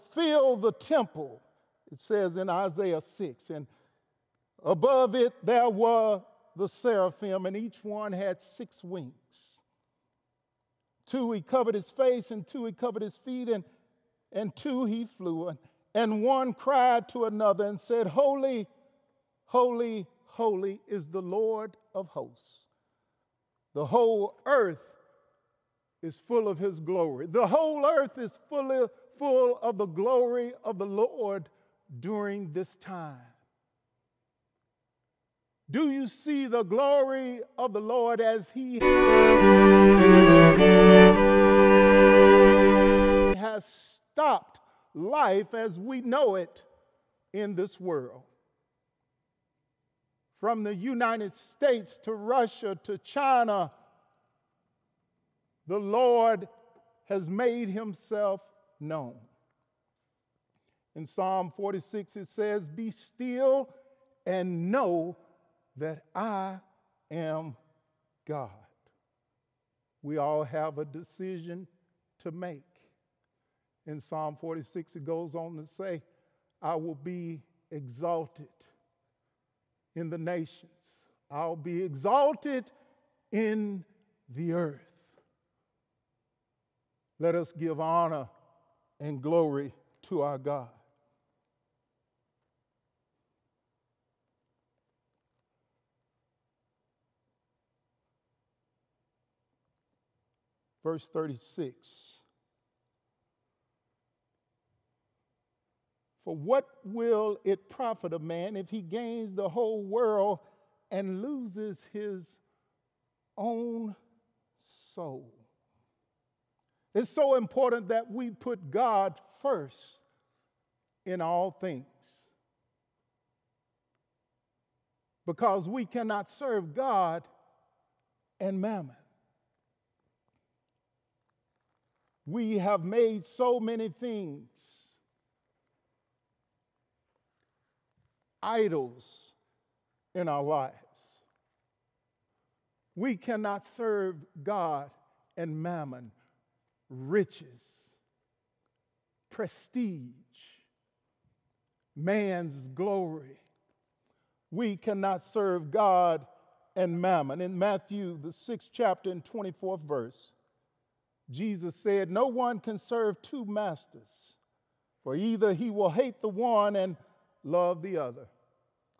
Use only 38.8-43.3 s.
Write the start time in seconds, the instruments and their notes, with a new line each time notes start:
38.80 cello B3, viola D4, violin F#4 B4
39.06 cello A3
39.40 cello G3, violin G4
39.96 cello F#3, viola E4, violin C#5
40.25 cello E3
40.56 cello F#3, viola D4, violin A4 D5
41.12 cello G3, violin G4 B4